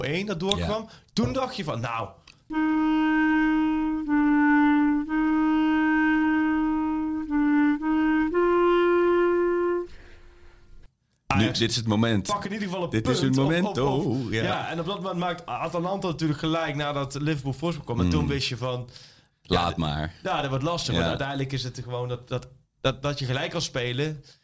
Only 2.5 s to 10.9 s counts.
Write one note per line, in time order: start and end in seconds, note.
2.50 4.04 D#4
4.04 5.05 D4
5.05 7.25 D#4
7.26 7.78 D4
7.78 8.30 D#4
8.30 9.85 F4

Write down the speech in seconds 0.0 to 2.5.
0-1 dat doorkwam. Toen dacht je van, nou,